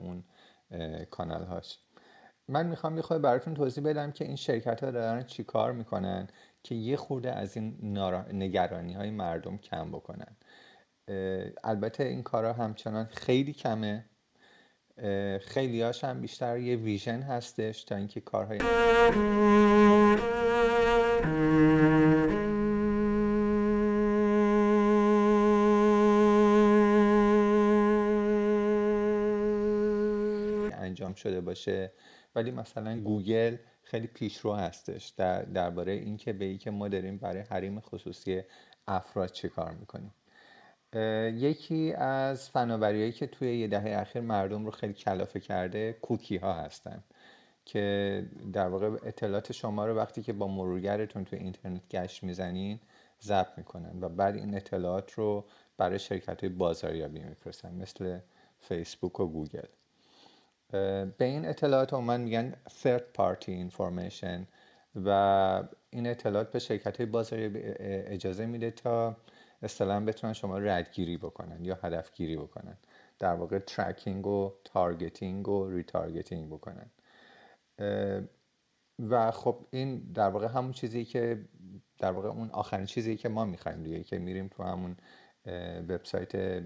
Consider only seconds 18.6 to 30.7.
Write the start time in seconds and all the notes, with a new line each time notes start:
18.60 A#3
19.13 G#3
20.17 A#3
21.23 D#3
22.29 G#3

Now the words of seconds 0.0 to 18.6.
اون کانال هاش من می‌خوام یه براتون توضیح بدم که این شرکت ها دارن چی کار می‌کنن که یه خورده از این نگرانی های مردم کم بکنن. البته این کارا همچنان خیلی کمه. خیلی هم بیشتر یه ویژن هستش تا اینکه کارهای